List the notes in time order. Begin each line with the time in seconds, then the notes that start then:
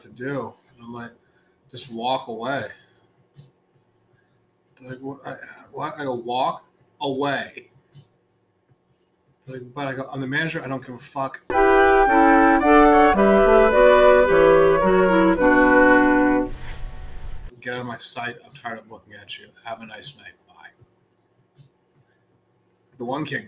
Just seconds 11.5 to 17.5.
11.50 E4 G4 B4 G5
12.06 C#4 E4 A4
12.59 D4 A4 D5 F#5
12.91 C#5
13.13 G3 G4 B4 E5
13.45 A3
13.71 B3 F#4 D5
14.24 E3 G4 C#5
14.80 F#3 F#4 A#4
15.08 E4
15.35 B2 D4 F#4 B4